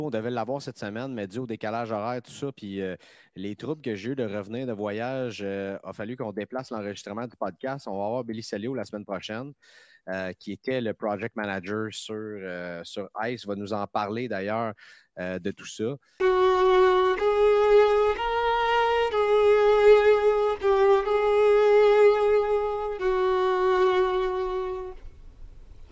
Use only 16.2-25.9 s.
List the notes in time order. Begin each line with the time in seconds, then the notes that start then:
16.20 F#4
17.18 G#4
18.17 A#4
19.11 G#4
20.61 G4
21.05 G#4
22.98 F#4